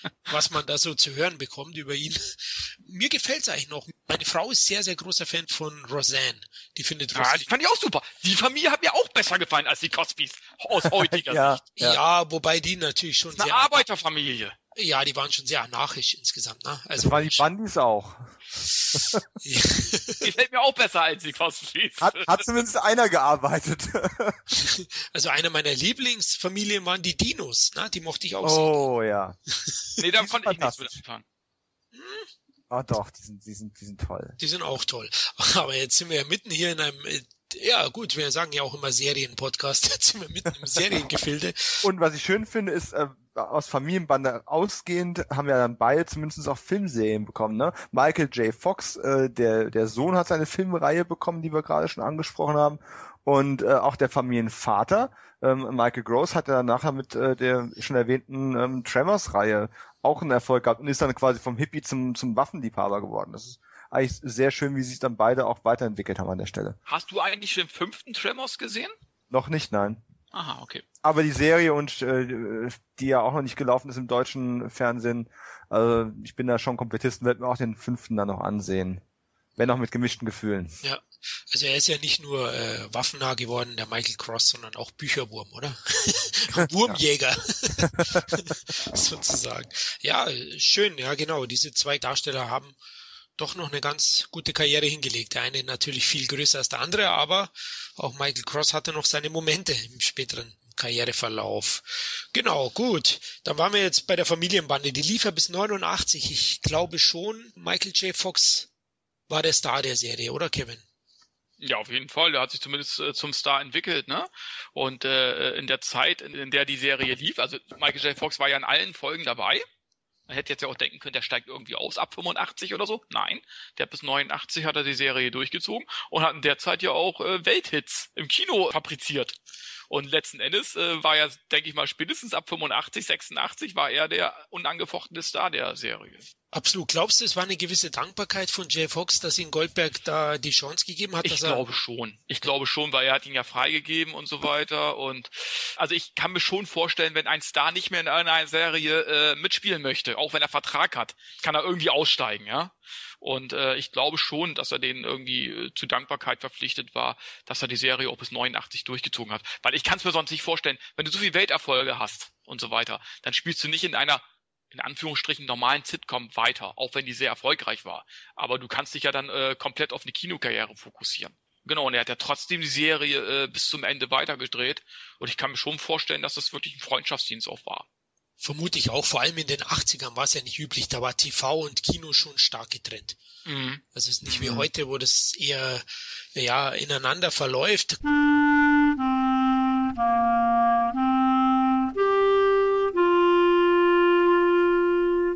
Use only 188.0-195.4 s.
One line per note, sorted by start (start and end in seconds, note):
188.03 188.96 D4
188.96 189.94 C4
189.96 190.93 A#3
190.93 191.91 C4
191.94 192.93 G4
192.93 195.36 F4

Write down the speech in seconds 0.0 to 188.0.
was man da so zu hören bekommt über ihn. Mir gefällt's eigentlich noch. Meine Frau ist sehr, sehr großer Fan von Roseanne. Die findet ja, die fand ich auch super. Die Familie hat mir auch besser gefallen als die Cosbys aus heutiger ja, Sicht. Ja. ja, wobei die natürlich schon eine sehr Arbeiterfamilie. Ja, die waren schon sehr anarchisch insgesamt. Ne? Also das waren die Bandis auch. die fällt mir auch besser als die Cosbys. Hat, hat zumindest einer gearbeitet. also eine meiner Lieblingsfamilien waren die Dinos. Ne? Die mochte ich auch Oh sehr. ja. nee, da konnte ich nichts mit anfangen. Ah oh, doch, die sind, die sind, die sind toll. Die sind auch toll. Aber jetzt sind wir ja mitten hier in einem äh, ja gut, wir sagen ja auch immer Serienpodcast, jetzt sind wir mitten im Seriengefilde. Und was ich schön finde, ist, äh, aus Familienbande ausgehend haben ja dann beide zumindest auch Filmserien bekommen. Ne? Michael J. Fox, äh, der, der Sohn hat seine Filmreihe bekommen, die wir gerade schon angesprochen haben. Und äh, auch der Familienvater, ähm, Michael Gross, hat ja nachher mit äh, der schon erwähnten ähm, Tremors-Reihe auch einen Erfolg gehabt und ist dann quasi vom Hippie zum, zum Waffenliebhaber geworden. Das ist eigentlich sehr schön, wie sich dann beide auch weiterentwickelt haben an der Stelle. Hast du eigentlich den fünften Tremors gesehen? Noch nicht, nein. Aha, okay. Aber die Serie und äh, die ja auch noch nicht gelaufen ist im deutschen Fernsehen, also ich bin da schon Komplettisten, werde mir auch den fünften dann noch ansehen. Wenn auch mit gemischten Gefühlen. Ja, also er ist ja nicht nur äh, waffennah geworden, der Michael Cross, sondern auch Bücherwurm, oder? Wurmjäger. Sozusagen. Ja, schön, ja genau. Diese zwei Darsteller haben doch noch eine ganz gute Karriere hingelegt. Der eine natürlich viel größer als der andere, aber auch Michael Cross hatte noch seine Momente im späteren Karriereverlauf. Genau, gut. Dann waren wir jetzt bei der Familienbande. Die lief ja bis 89. Ich glaube schon, Michael J. Fox war der Star der Serie, oder Kevin? Ja, auf jeden Fall. Der hat sich zumindest äh, zum Star entwickelt, ne? Und äh, in der Zeit, in, in der die Serie lief, also Michael J. Fox war ja in allen Folgen dabei. Man hätte jetzt ja auch denken können, der steigt irgendwie aus ab 85 oder so. Nein, der bis 89 hat er die Serie durchgezogen und hat in der Zeit ja auch äh, Welthits im Kino fabriziert. Und letzten Endes äh, war ja, denke ich mal, spätestens ab 85, 86 war er der unangefochtene Star der Serie. Absolut. Glaubst du, es war eine gewisse Dankbarkeit von Jay Fox, dass ihn Goldberg da die Chance gegeben hat? Ich glaube schon. Ich glaube schon, weil er hat ihn ja freigegeben und so weiter. Und also ich kann mir schon vorstellen, wenn ein Star nicht mehr in einer Serie äh, mitspielen möchte, auch wenn er Vertrag hat, kann er irgendwie aussteigen, ja. Und äh, ich glaube schon, dass er denen irgendwie äh, zu Dankbarkeit verpflichtet war, dass er die Serie auch bis 89 durchgezogen hat. Weil ich kann es mir sonst nicht vorstellen, wenn du so viel Welterfolge hast und so weiter, dann spielst du nicht in einer in Anführungsstrichen normalen Sitcom weiter, auch wenn die sehr erfolgreich war. Aber du kannst dich ja dann äh, komplett auf eine Kinokarriere fokussieren. Genau, und er hat ja trotzdem die Serie äh, bis zum Ende weitergedreht. Und ich kann mir schon vorstellen, dass das wirklich ein Freundschaftsdienst auch war. Vermute ich auch. Vor allem in den 80ern war es ja nicht üblich. Da war TV und Kino schon stark getrennt. Mhm. Also es ist nicht wie mhm. heute, wo das eher ja ineinander verläuft.